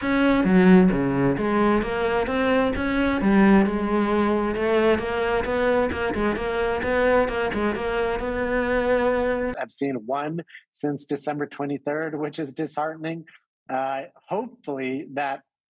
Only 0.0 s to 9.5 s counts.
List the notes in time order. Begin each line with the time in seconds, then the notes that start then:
0.01 C#4
0.44 F#3
0.91 C#3
1.37 G#3
1.82 A#3
2.26 C4
2.76 C#4
3.21 G3
3.65 G#3
4.55 A3
4.99 A#3
5.44 B3
5.91 A#3
6.14 G#3
6.36 A#3
6.82 B3
7.28 A#3
7.53 G#3
7.75 A#3
8.19 B3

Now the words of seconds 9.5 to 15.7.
I've seen one since December 23rd, which is disheartening. Uh, hopefully that